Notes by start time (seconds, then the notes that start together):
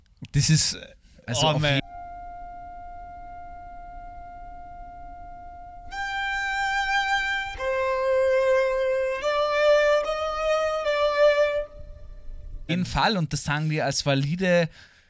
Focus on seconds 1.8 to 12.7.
1.80 F5
5.91 G5
7.58 C5
9.21 D5
10.04 D#5
10.84 D5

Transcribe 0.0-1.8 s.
This is also oh, auf man.